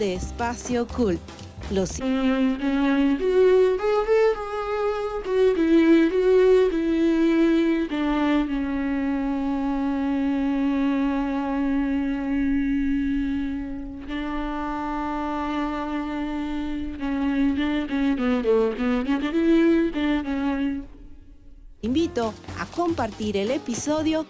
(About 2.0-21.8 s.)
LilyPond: \new Staff \with { instrumentName = "viola" } { \time 4/4 \tempo 4 = 102 c'4 cis'4 fis'4 gis'8 a'8 | gis'4. fis'8 e'4 fis'4 | e'2 d'4 cis'4~ | cis'1~ |
cis'1~ | cis'8 d'2.~ d'8~ | d'4. cis'4 d'8 cis'8 b8 | a8 b8 cis'16 d'16 e'4 d'8 cis'4 | }